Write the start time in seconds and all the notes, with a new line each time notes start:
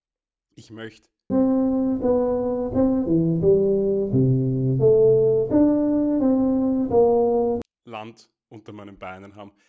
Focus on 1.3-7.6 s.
1.30 C4
2.02 B3
2.74 C4
3.06 E3
3.41 G3
4.12 C3
4.79 A3
5.50 D4
6.20 C4
6.90 A#3